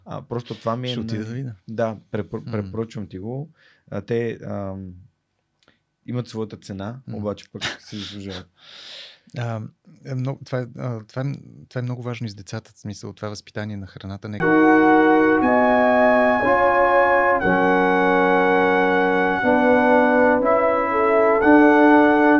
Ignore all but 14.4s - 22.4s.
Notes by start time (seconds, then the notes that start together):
14.40 D#4 F#4 A#4 F#5
15.41 B3 D#5 G#5
16.40 C#4 F4 C#5
17.40 F#3 C#4 A#4 F#5
19.42 B3 D4 B4
20.39 C#4 E4 E5
20.91 A4
21.41 D4 F#5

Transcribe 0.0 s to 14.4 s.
А, просто това ми е. Ще отида да видя. Да, препор... mm. препоръчвам ти го. А, те а, имат своята цена, mm. обаче пък се заслужават. А, е много, това, е, това, е, това е много важно и с децата, в смисъл това възпитание на храната не е